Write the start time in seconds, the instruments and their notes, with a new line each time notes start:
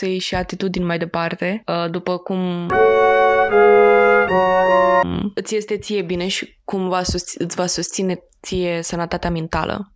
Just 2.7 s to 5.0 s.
2.70 tuba A3, trombone F#4, horn C#5, trumpet F#5
3.49 tuba G#3, trombone G#4, horn B4, trumpet F5
4.27 tuba F#3, trombone F#4, horn C#5, trumpet A#5
4.66 trombone F4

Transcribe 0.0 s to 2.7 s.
să iei și atitudini mai departe, uh, după cum